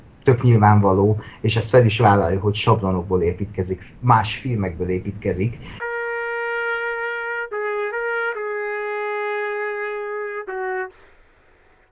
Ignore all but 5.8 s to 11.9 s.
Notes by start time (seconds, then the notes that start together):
5.80 A#4
7.51 G#4
7.92 A#4
8.35 G#4
10.47 F#4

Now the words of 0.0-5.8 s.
tök nyilvánvaló, és ezt fel is vállalja, hogy sablonokból építkezik, más filmekből építkezik,